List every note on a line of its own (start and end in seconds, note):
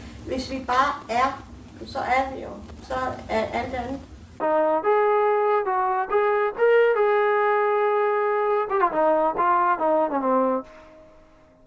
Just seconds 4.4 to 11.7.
4.40 4.83 D#4
4.83 5.65 G#4
5.65 6.08 F#4
6.10 6.53 G#4
6.58 6.95 A#4
6.95 8.68 G#4
8.69 8.80 G4
8.80 8.91 F4
8.92 9.35 D#4
9.37 9.78 F4
9.78 10.10 D#4
10.10 10.20 C#4
10.20 10.63 C4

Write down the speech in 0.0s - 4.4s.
hvis vi bare er, så er vi jo. Så er alt andet